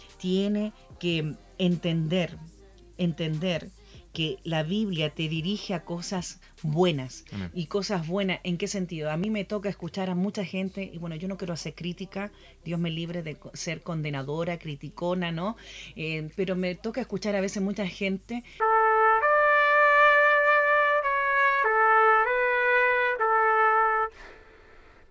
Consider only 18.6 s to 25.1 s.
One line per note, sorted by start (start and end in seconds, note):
18.60 19.21 A4
19.21 21.03 D5
21.03 21.64 C#5
21.64 22.25 A4
22.25 23.17 B4
23.19 24.11 A4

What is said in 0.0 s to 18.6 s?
Tiene que entender, entender que la Biblia te dirige a cosas buenas. Amén. Y cosas buenas, ¿en qué sentido? A mí me toca escuchar a mucha gente, y bueno, yo no quiero hacer crítica, Dios me libre de ser condenadora, criticona, ¿no? Eh, pero me toca escuchar a veces mucha gente